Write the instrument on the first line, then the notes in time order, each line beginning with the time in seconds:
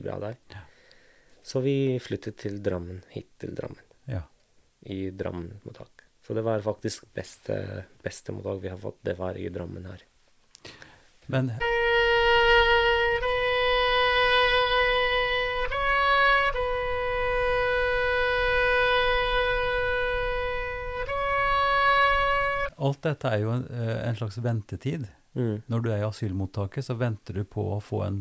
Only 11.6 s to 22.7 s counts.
oboe
11.60 A#4
13.21 B4
15.70 C#5
16.54 B4
21.07 C#5